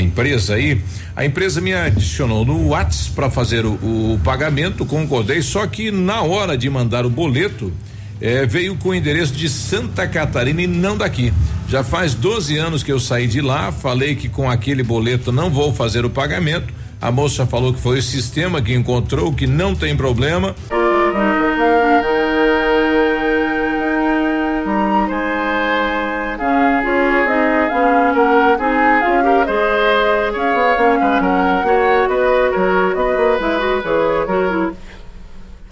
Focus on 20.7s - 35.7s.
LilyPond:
<<
  \new Staff \with { instrumentName = "flute" } { \time 4/4 \tempo 4 = 137 d''4 dis''4 f''4 g''4~ | g''1~ | g''4 ais''4 gis''2~ | gis''4 f''4 cis''4 dis''4 |
f''4 fis''4 gis''4 f''4 | dis''2 f''2 | fis''2 dis''4 cis''4 | dis''4 e''8 dis''8 cis''2 | }
  \new Staff \with { instrumentName = "oboe" } { \time 4/4 ais'1~ | ais'1~ | ais'2 c''2~ | c''4 gis'2.~ |
gis'4 ais'4 gis'4. ais'8 | c''2 cis''4. b'8 | ais'4 cis''4 b'4 ais'4 | b'2. ais'4 | }
  \new Staff \with { instrumentName = "clarinet" } { \time 4/4 f'4 dis'4. d'8 dis'4~ | dis'1~ | dis'1~ | dis'4 cis'4 f'4 dis'4 |
cis'2 dis'4 f'8 g'8 | gis'2. cis'4~ | cis'4 fis'2.~ | fis'4 e'8 fis'8 gis'4 fis'8 e'8 | }
  \new Staff \with { instrumentName = "bassoon" } { \time 4/4 ais8 gis8 g8 dis8 ais4 dis4~ | dis2. dis'4~ | dis'4 g4 gis2~ | gis4 cis4 cis'4 c'4 |
b4 ais4 c'4 cis'4 | gis2 cis'8 b8 ais8 gis8 | fis4 ais4 b4 fis4 | b8 ais8 gis4 e4 fis4 | }
>>